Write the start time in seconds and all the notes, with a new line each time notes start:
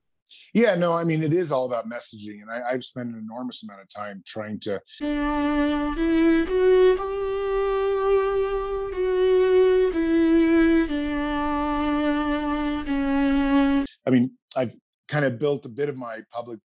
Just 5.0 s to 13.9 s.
5.00 D4
5.97 E4
6.47 F#4
6.97 G4
8.92 F#4
9.93 E4
10.88 D4
12.86 C#4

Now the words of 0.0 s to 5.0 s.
Yeah, no, I mean, it is all about messaging. And I, have spent an enormous amount of time trying to,